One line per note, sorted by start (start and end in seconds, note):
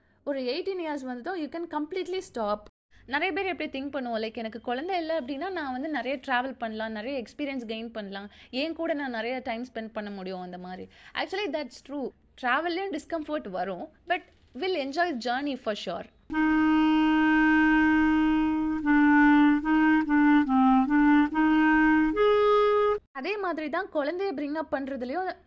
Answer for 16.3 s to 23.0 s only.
16.30 18.80 D#4
18.82 19.61 D4
19.61 20.03 D#4
20.05 20.44 D4
20.44 20.86 C4
20.86 21.27 D4
21.31 22.13 D#4
22.13 22.96 G#4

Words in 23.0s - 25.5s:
அதே மாதிரி தான் குழந்தைய பிரிங் அப் பண்ணுறதுலையும்